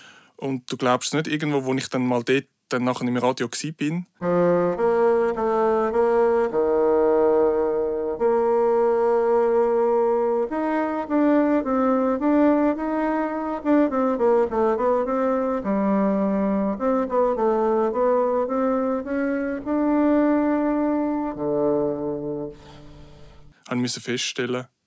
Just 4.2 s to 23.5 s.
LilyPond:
\new Staff \with { instrumentName = "bassoon" } { \time 4/4 \tempo 4 = 105 f4 ais4 a4 ais4 | dis2. ais4~ | ais2. dis'4 | d'4 c'4 d'4 dis'4~ |
dis'8 d'8 c'8 ais8 a8 b8 c'4 | g2 c'8 b8 a4 | b4 c'4 cis'4 d'4~ | d'2 d2 | }